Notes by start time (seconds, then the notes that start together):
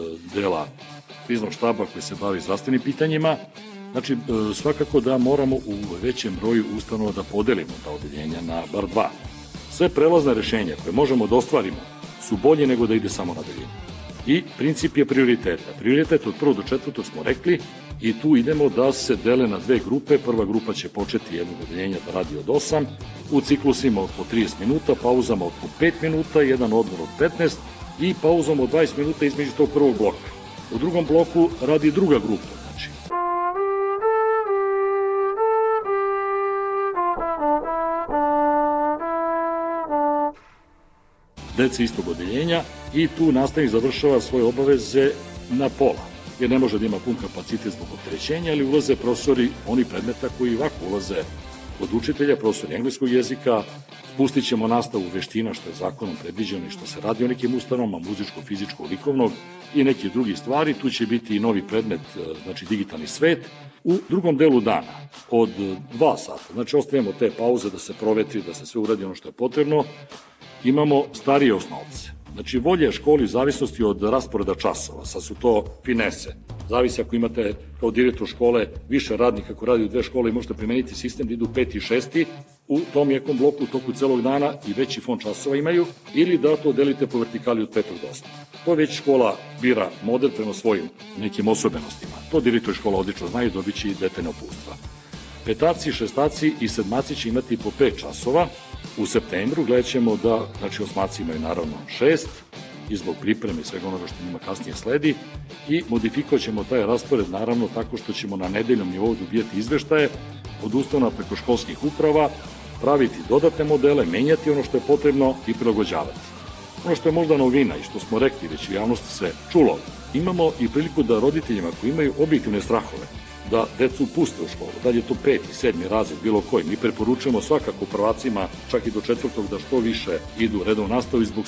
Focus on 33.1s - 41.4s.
33.10 F4
33.54 G4
34.00 A4
34.46 G4
35.36 A4
35.84 G4
36.94 F4
37.18 E4
37.38 D4
37.63 E4
38.11 D4
38.99 E4
39.88 D4